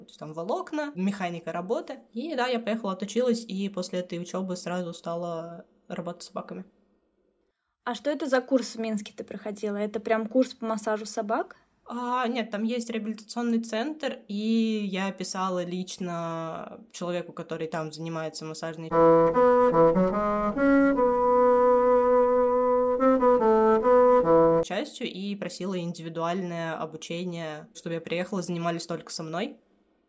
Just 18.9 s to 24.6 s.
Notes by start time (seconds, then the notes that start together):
18.90 E3
19.32 B3
19.71 E3
19.94 F#3
20.11 G#3
20.55 C#4
20.94 B3
22.98 C4
23.19 B3
23.39 A3
23.81 B3
24.22 E3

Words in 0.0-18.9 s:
То есть там волокна, механика работы. И да, я поехала, отучилась, и после этой учебы сразу стала работать с собаками. А что это за курс в Минске ты проходила? Это прям курс по массажу собак? А, нет, там есть реабилитационный центр, и я писала лично человеку, который там занимается массажной